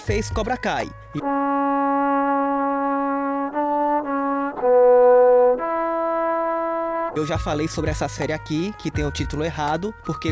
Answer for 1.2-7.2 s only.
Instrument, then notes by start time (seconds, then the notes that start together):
trombone
1.20 C#4
3.52 D4
4.03 C#4
4.60 B3
5.58 E4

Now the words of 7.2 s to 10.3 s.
eu já falei sobre essa série aqui, que tem o título errado, porque